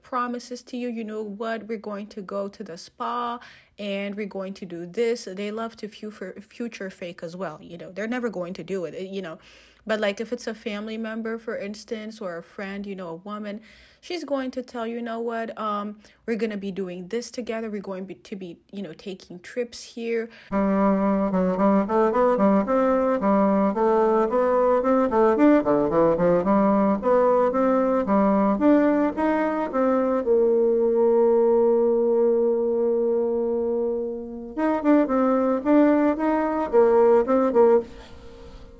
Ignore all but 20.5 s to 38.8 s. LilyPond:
\new Staff \with { instrumentName = "bassoon" } { \time 4/4 \tempo 4 = 111 g4. fis8 g8 a8 b8 g8 | c'4 g4 a4 b4 | c'8 a8 d'8 d8 e8 f8 g4 | b4 c'4 g4 d'4 |
dis'4 c'4 ais2~ | ais1~ | ais2 dis'8 d'8 c'4 | d'4 dis'4 ais4 c'8 ais8 | }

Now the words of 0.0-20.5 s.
promises to you. You know what? We're going to go to the spa and we're going to do this they love to future fake as well you know they're never going to do it you know but like if it's a family member, for instance, or a friend, you know, a woman, she's going to tell you, know what, um, we're gonna be doing this together. We're going to be, you know, taking trips here.